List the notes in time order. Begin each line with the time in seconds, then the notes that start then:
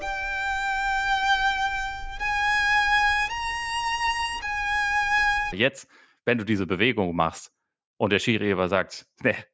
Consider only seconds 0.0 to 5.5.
0.00 G5
2.19 G#5
3.29 A#5
4.41 G#5